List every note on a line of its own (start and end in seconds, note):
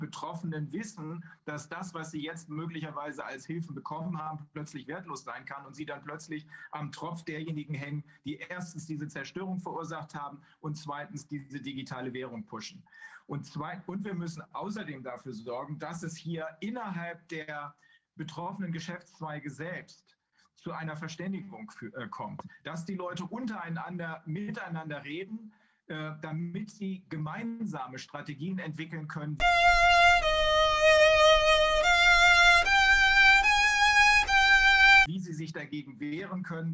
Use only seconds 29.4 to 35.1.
29.40 30.21 F5
30.21 31.83 D#5
31.83 32.64 F5
32.64 33.43 G5
33.43 34.24 G#5
34.27 35.06 G5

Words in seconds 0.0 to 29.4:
Betroffenen wissen, dass das, was sie jetzt möglicherweise als Hilfen bekommen haben, plötzlich wertlos sein kann und sie dann plötzlich am Tropf derjenigen hängen, die erstens diese Zerstörung verursacht haben und zweitens diese digitale Währung pushen. Menschen. Und, zwei, und wir müssen außerdem dafür sorgen, dass es hier innerhalb der betroffenen Geschäftszweige selbst zu einer Verständigung für, äh, kommt, dass die Leute untereinander miteinander reden, äh, damit sie gemeinsame Strategien entwickeln können,